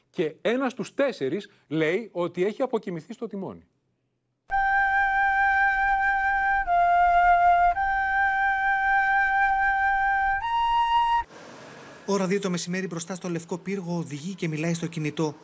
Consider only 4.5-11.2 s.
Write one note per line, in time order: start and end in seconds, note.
4.50 6.65 G5
6.65 7.74 F5
7.74 10.41 G5
10.41 11.22 A#5